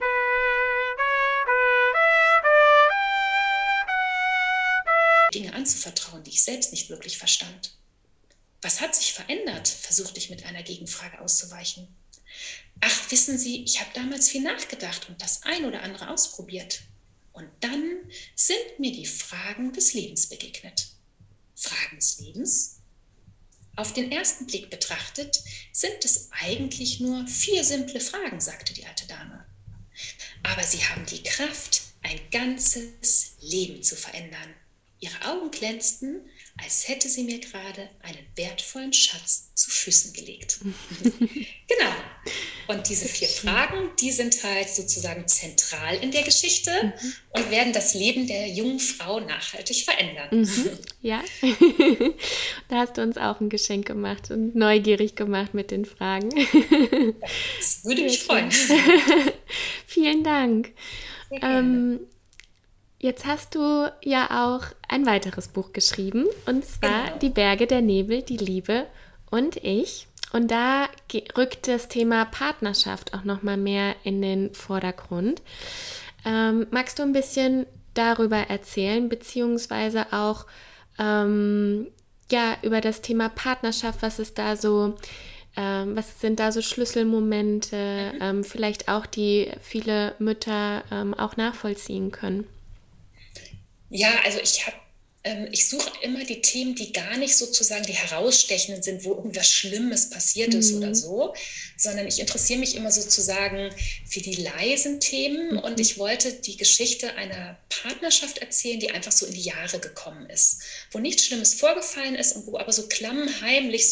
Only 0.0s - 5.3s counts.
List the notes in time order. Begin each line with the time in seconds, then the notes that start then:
0.00 B4
0.97 C#5
1.46 B4
1.93 E5
2.43 D5
2.89 G5
3.87 F#5
4.85 E5